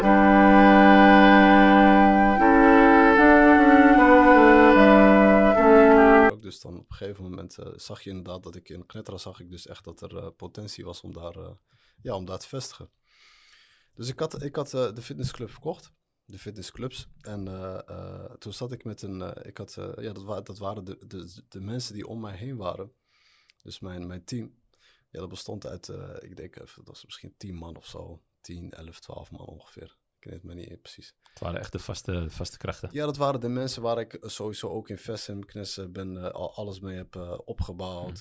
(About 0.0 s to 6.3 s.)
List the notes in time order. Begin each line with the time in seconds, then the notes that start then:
0.00 G3 D4 B4 G5
2.37 C#4 E4 A4
3.15 D4 F#5
3.56 C#4
3.96 B3 B4
4.33 A3
4.74 G3 E5
5.55 A3 C#4 A4
5.96 G4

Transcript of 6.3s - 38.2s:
ook. Dus dan op een gegeven moment eh, zag je inderdaad dat ik in Knetra zag ik dus echt dat er eh, potentie was om daar, eh, ja, om daar te vestigen. Dus ik had, ik had eh, de fitnessclub verkocht, de fitnessclubs. En eh, eh, toen zat ik met een, eh, ik had, eh, ja, dat, wa dat waren de, de, de mensen die om mij heen waren. Dus mijn, mijn team. Ja, dat bestond uit, eh, ik denk, even, dat was misschien 10 man of zo. 10, 11, 12 man ongeveer. Ik weet het maar niet precies. Het waren echt de vaste, vaste krachten. Ja, dat waren de mensen waar ik sowieso ook in Vest en Knes eh, ben eh, al alles mee heb eh, opgebouwd.